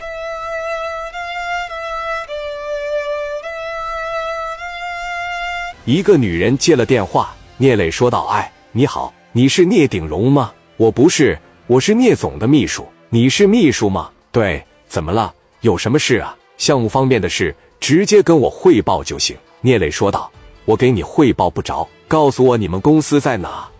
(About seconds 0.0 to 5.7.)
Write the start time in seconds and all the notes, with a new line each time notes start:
0.00 E5
1.12 F5
1.69 E5
2.27 D5
3.42 E5
4.57 F5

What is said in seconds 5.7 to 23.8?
一个女人接了电话，聂磊说道：“哎，你好，你是聂鼎荣吗？我不是，我是聂总的秘书。你是秘书吗？对，怎么了？有什么事啊？项目方面的事，直接跟我汇报就行。”聂磊说道：“我给你汇报不着，告诉我你们公司在哪？